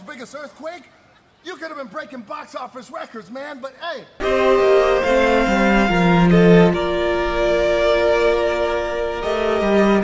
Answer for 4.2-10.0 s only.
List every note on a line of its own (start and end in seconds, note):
4.20 4.59 C4
4.20 5.03 G4
4.20 5.88 C5
4.20 5.02 D#5
4.59 5.01 A#3
5.02 5.46 A3
5.02 5.88 C4
5.02 6.27 F5
5.47 5.88 G3
5.88 6.72 F3
5.88 9.21 F4
5.88 6.30 A#4
6.29 6.73 A4
6.29 6.71 D#5
6.72 9.22 A#3
6.72 10.03 A#4
6.72 9.21 D5
9.21 9.61 A3
9.21 10.03 G4
9.21 10.03 D#5
9.61 10.02 G3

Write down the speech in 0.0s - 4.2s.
biggest earthquake. You could have been breaking box office records, man. But hey,